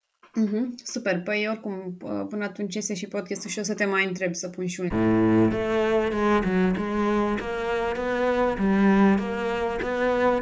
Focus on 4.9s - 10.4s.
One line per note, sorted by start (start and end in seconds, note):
4.91 5.51 A2
5.51 6.12 A3
6.12 6.42 G#3
6.44 6.75 F#3
6.77 7.38 G#3
7.39 7.96 A#3
7.96 8.57 B3
8.57 9.18 G3
9.18 9.79 A#3
9.82 10.41 B3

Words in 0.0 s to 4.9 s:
Mm-hmm. Super. Păi oricum, până atunci este și podcastul și o să te mai întreb să pun și un